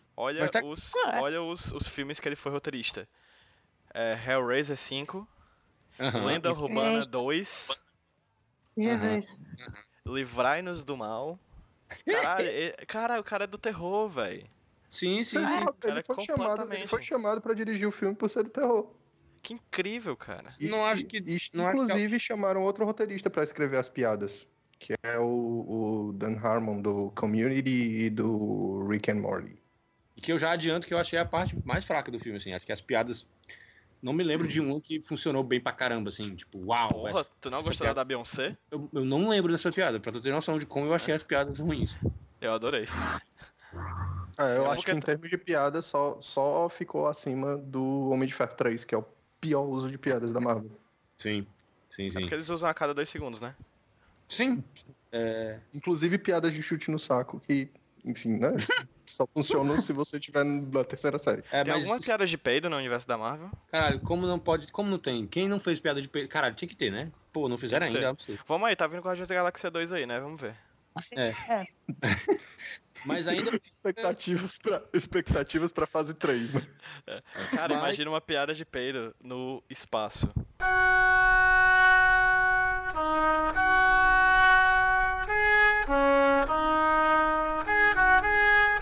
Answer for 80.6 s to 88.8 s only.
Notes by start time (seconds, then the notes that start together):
80.60 F#4
82.93 D#4
83.54 F#4
85.27 G#4
85.87 C#4
86.46 D#4
87.66 G#4
87.95 F#4
88.21 G#4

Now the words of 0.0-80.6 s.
Olha, tá- os, Ah, é. olha os, os filmes que ele foi roteirista. É, Hellraiser 5, Aham. Lenda Urbana Eita. 2, Jesus. Livrai-nos do Mal. Caralho, e- cara, o cara é do terror, velho. Sim, sim, Sim, cara, ele, foi chamado, ele foi chamado pra dirigir o filme por ser do terror. Que incrível, cara. E- Não acho que- e- não acho que- inclusive, chamaram outro roteirista pra escrever as piadas. Que é o, o Dan Harmon do Community e do Rick and Morty. E que eu já adianto que eu achei a parte mais fraca do filme, assim. Acho que as piadas. Não me lembro de um que funcionou bem pra caramba, assim. Tipo, uau. Porra, essa- tu não gostou da Beyoncé? Eu, eu não lembro dessa piada, pra tu ter noção de como eu achei as piadas ruins. Eu adorei. É, eu É acho que em termos de piada só, só ficou acima do Homem de Ferro 3, que é o pior uso de piadas da Marvel. Sim, sim, É sim. porque eles usam a cada dois segundos, né? Sim. É, Inclusive piadas de chute no saco, que, enfim, né? só funcionam se você tiver na terceira série. é, Tem mas, algumas piadas de peido no universo da Marvel? caralho, como não pode. Como não tem? Quem não fez piada de peido? Caralho, tinha que ter, né? Pô, não fizeram ainda, é. Vamos aí, tá vindo com a Guardiões da Galáxia 2 aí, né? Vamos ver. Mas ainda. Expectativas pra, expectativas pra fase 3, né? Cara, Mas- imagina uma piada de peido no espaço.